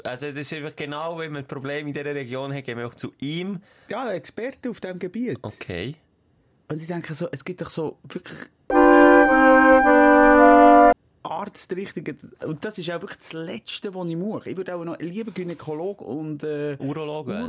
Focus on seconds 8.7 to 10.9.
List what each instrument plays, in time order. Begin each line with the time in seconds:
8.70 bassoon D4, clarinet F4, saxophone B4, flute G5
9.24 bassoon C4, clarinet D#4, saxophone C5
9.82 bassoon B3, clarinet D4, saxophone D5
10.37 flute F5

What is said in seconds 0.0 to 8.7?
Also, das ist einfach genau, wenn man Probleme in dieser Region hat, gehen wir auch zu ihm. Ja, Experte auf diesem Gebiet. Okay. Und ich denke so, es gibt doch so wirklich